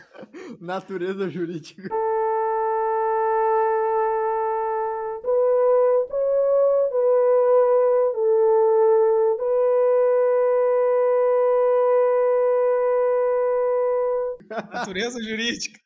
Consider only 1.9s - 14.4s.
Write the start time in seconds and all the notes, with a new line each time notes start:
1.90 A4
5.24 B4
6.09 C#5
6.91 B4
8.13 A4
9.38 B4